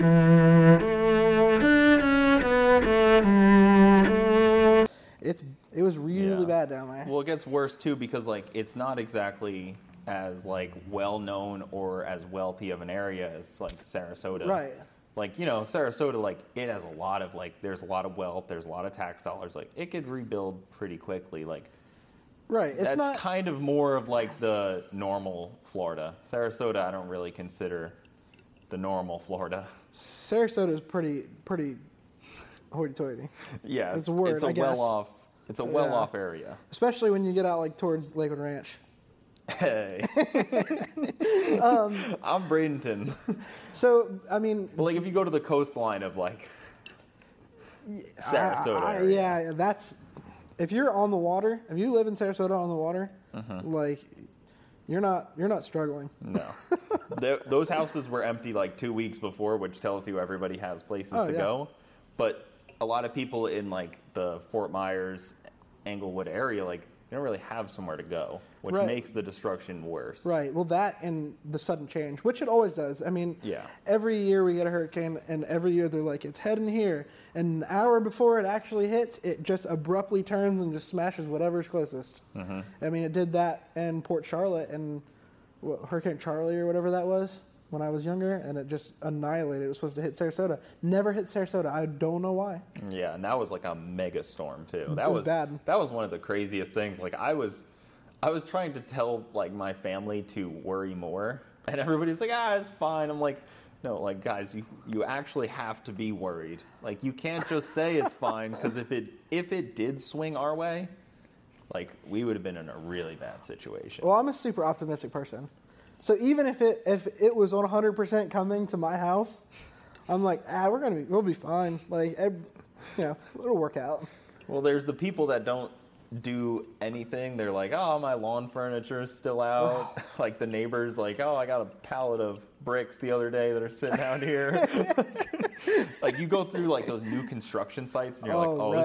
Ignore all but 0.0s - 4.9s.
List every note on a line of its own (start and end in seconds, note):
0.00 0.80 E3
0.80 1.61 A3
1.61 2.00 D4
2.00 2.41 C#4
2.41 2.82 B3
2.84 3.23 A3
3.23 4.04 G3
4.07 4.86 A3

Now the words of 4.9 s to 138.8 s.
it's it was really Yeah. bad down there. Well, it gets worse too because like it's not exactly as like well known or as wealthy of an area as like Sarasota. Right. Like you know, Sarasota like it has a lot of like there's a lot of wealth, there's a lot of tax dollars. Like it could rebuild pretty quickly. Like right. It's that's not kind of more of like the normal Florida. Sarasota, I don't really consider the normal Florida. Sarasota is pretty pretty hoity-toity, Yeah, It's a word, It's a I guess. well off. It's a well off area. especially when you get out like towards Lakewood Ranch. Hey, Um, I'm Bradenton. So I mean, But like if you go to the coastline of like Sarasota, I- I- yeah, that's if you're on the water. If you live in Sarasota on the water, Mm-hmm. like you're not you're not struggling. no, Th- those houses were empty like two weeks before, which tells you everybody has places Oh, to yeah. go. But a lot of people in like the Fort Myers, Englewood area, like they don't really have somewhere to go, which Right. makes the destruction worse. Right. Well, that and the sudden change, which it always does. I mean, Yeah. Every year we get a hurricane, and every year they're like, it's heading here, and an hour before it actually hits, it just abruptly turns and just smashes whatever's closest. Mm-hmm. I mean, it did that in Port Charlotte and what, Hurricane Charley or whatever that was. When I was younger, and it just annihilated. It was supposed to hit Sarasota. Never hit Sarasota. I don't know why. Yeah, and that was like a mega storm too. That was was bad. That was one of the craziest things. Like I was, I was trying to tell like my family to worry more, and everybody's like, "Ah, it's fine." I'm like, "No, like guys, you you actually have to be worried. Like you can't just say it's fine because if it if it did swing our way, like we would have been in a really bad situation." Well, I'm a super optimistic person, so even if it if it was 100 percent coming to my house, I'm like, ah, we're gonna be we'll be fine. Like, ev- you know, it'll work out. Well, there's the people that don't do anything. They're like, oh, my lawn furniture is still out. like the neighbors, like, oh, I got a pallet of bricks the other day that are sitting out here. like you go through like those new construction sites, and you're like, Oh, oh, this